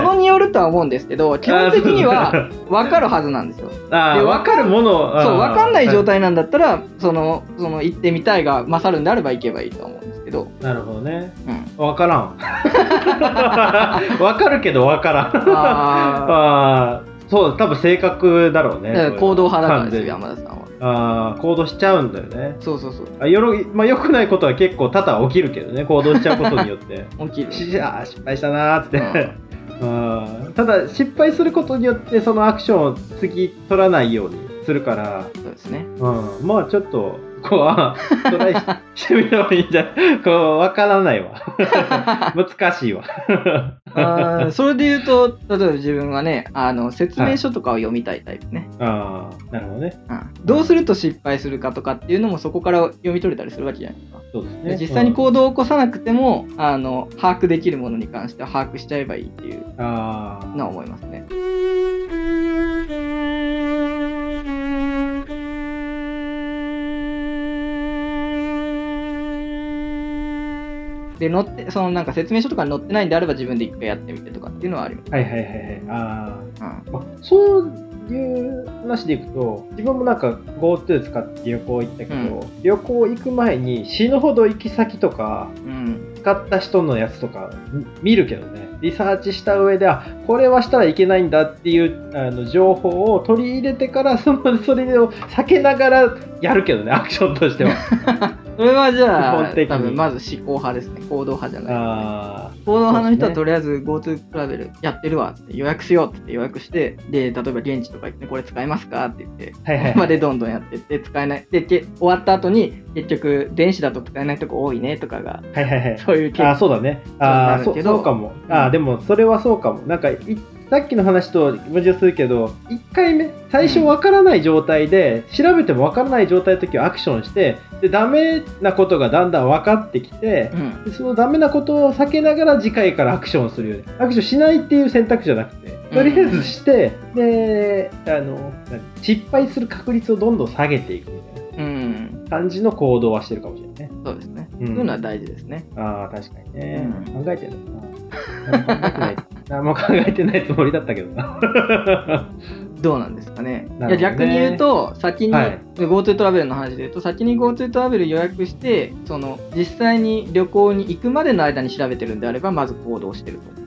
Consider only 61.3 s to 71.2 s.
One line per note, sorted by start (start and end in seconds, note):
61.30 62.08 F#4
62.10 62.88 E4
62.88 64.44 D4
64.44 65.23 C#4
65.28 71.15 D4